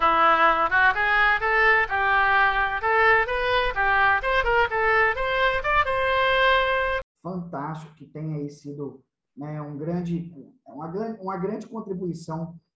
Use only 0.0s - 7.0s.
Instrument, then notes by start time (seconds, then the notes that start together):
oboe
0.00 E4
0.70 F#4
0.94 G#4
1.40 A4
1.88 G4
2.81 A4
3.26 B4
3.75 G4
4.22 C5
4.44 A#4
4.70 A4
5.15 C5
5.63 D5
5.85 C5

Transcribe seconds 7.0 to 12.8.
fantástico que tem aí sido né, um grande, uma, grande, uma grande contribuição